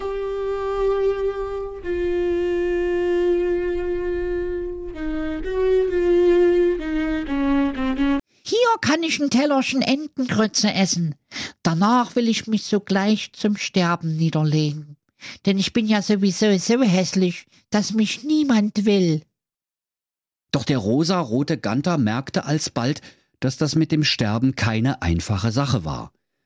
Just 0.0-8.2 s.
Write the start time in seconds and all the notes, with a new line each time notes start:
0.00 G4
1.82 F4
4.94 D#4
5.44 F#4
5.89 F4
6.79 D#4
7.27 C#4
7.75 C4
7.96 C#4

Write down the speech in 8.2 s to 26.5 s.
hier kann ich ein Tellerchen Entengrütze essen. Danach will ich mich sogleich zum Sterben niederlegen. Denn ich bin ja sowieso so hässlich, dass mich niemand will. Doch der rosarote Ganter merkte alsbald, dass das mit dem Sterben keine einfache Sache war.